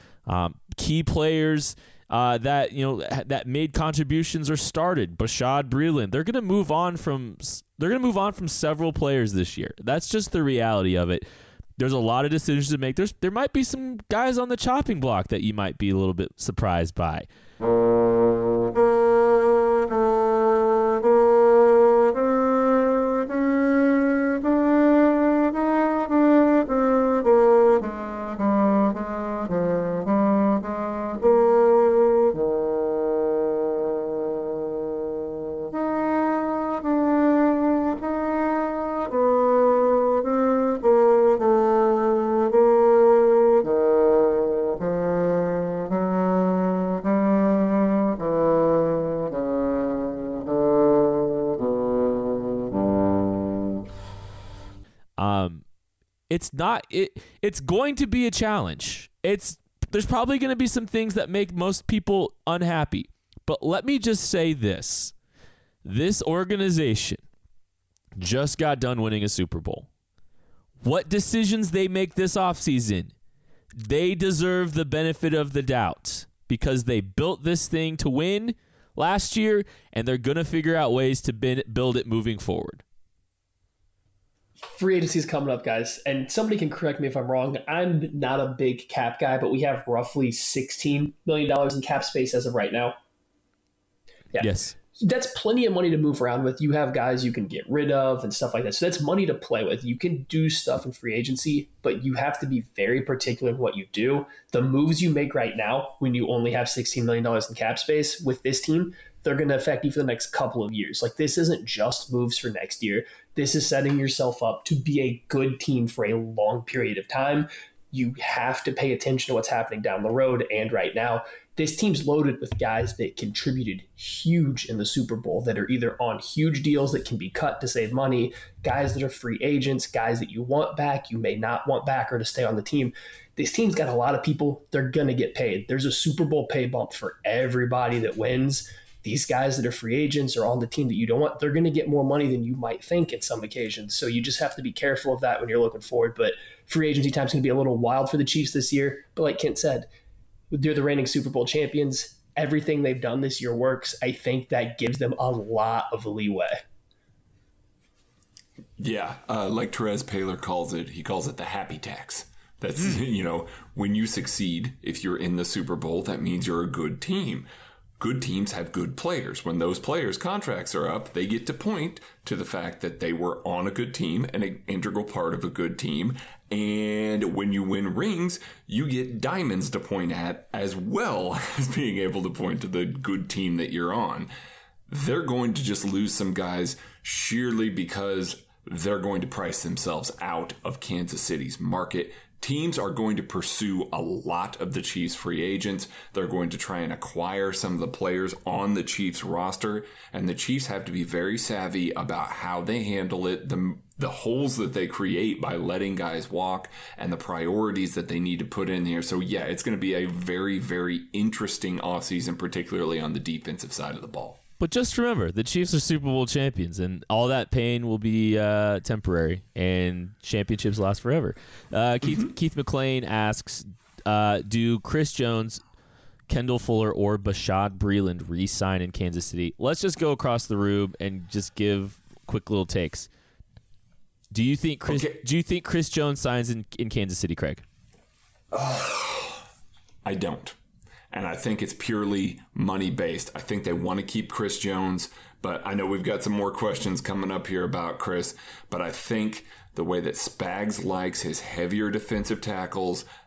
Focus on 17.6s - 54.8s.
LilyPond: \new Staff \with { instrumentName = "bassoon" } { \time 4/4 \tempo 4 = 53 ais,4 ais4 a4 ais4 | c'4 cis'4 d'4 dis'8 d'8 | c'8 ais8 gis8 g8 gis8 f8 g8 gis8 | ais4 dis2. |
dis'4 d'4 dis'4 b4 | c'8 ais8 a4 ais4 dis4 | f4 fis4 g4 e4 | cis4 d4 b,4 g,4 | }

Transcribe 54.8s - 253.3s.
Um, it's not it. It's going to be a challenge. It's there's probably going to be some things that make most people unhappy. But let me just say this: this organization just got done winning a Super Bowl. What decisions they make this offseason, they deserve the benefit of the doubt because they built this thing to win last year and they're going to figure out ways to build it moving forward free agency is coming up, guys, and somebody can correct me if I'm wrong. I'm not a big cap guy, but we have roughly $16 million in cap space as of right now. Yeah. Yes. That's plenty of money to move around with. You have guys you can get rid of and stuff like that. So that's money to play with. You can do stuff in free agency, but you have to be very particular in what you do. The moves you make right now, when you only have $16 million in cap space with this team, they're going to affect you for the next couple of years. Like this isn't just moves for next year. This is setting yourself up to be a good team for a long period of time. You have to pay attention to what's happening down the road and right now. This team's loaded with guys that contributed huge in the Super Bowl that are either on huge deals that can be cut to save money, guys that are free agents, guys that you want back, you may not want back or to stay on the team. This team's got a lot of people, they're going to get paid. There's a Super Bowl pay bump for everybody that wins these guys that are free agents or on the team that you don't want, they're going to get more money than you might think in some occasions. So you just have to be careful of that when you're looking forward. But free agency time is going to be a little wild for the Chiefs this year. But like Kent said, they're the reigning Super Bowl champions. Everything they've done this year works. I think that gives them a lot of leeway. Yeah, uh, like Terez Paylor calls it, he calls it the happy tax. That's, you know, when you succeed, if you're in the Super Bowl, that means you're a good team. Good teams have good players. When those players' contracts are up, they get to point to the fact that they were on a good team, and an integral part of a good team. And when you win rings, you get diamonds to point at as well as being able to point to the good team that you're on. They're going to just lose some guys sheerly because they're going to price themselves out of Kansas City's market. Teams are going to pursue a lot of the Chiefs free agents. They're going to try and acquire some of the players on the Chiefs roster. And the Chiefs have to be very savvy about how they handle it, the, the holes that they create by letting guys walk and the priorities that they need to put in here. So yeah, it's going to be a very, very interesting offseason, particularly on the defensive side of the ball. But just remember, the Chiefs are Super Bowl champions, and all that pain will be uh, temporary, and championships last forever. Uh, Keith mm-hmm. Keith McLean asks, uh, "Do Chris Jones, Kendall Fuller, or Bashaud Breeland re-sign in Kansas City?" Let's just go across the room and just give quick little takes. Do you think Chris? Okay. Do you think Chris Jones signs in, in Kansas City, Craig? I don't and I think it's purely money based. I think they want to keep Chris Jones, but I know we've got some more questions coming up here about Chris. But I think the way that Spags likes his heavier defensive tackles,